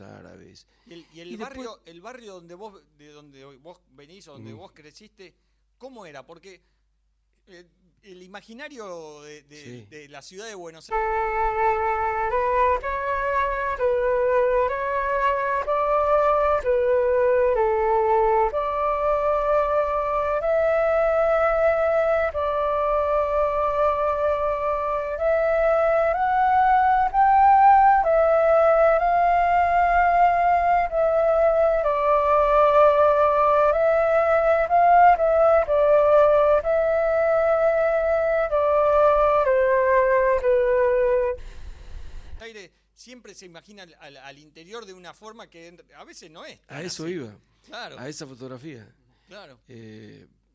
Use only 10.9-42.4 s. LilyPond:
\new Staff \with { instrumentName = "flute" } { \time 4/4 \tempo 4 = 63 a'4. b'8 cis''4 b'4 | cis''4 d''4 b'4 a'4 | d''2 e''2 | d''2. e''4 |
fis''4 g''4 e''4 f''4~ | f''4 e''4 d''2 | e''4 f''8 e''8 d''4 e''4~ | e''4 d''4 c''4 b'4 | }